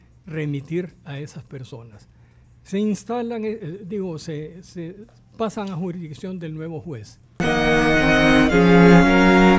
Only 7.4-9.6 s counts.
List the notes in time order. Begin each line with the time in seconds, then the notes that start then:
7.40 D#3 A#3 D#5 F#5
7.99 C4
8.49 F3 C#4 G#4 F5
9.04 F#3 A#4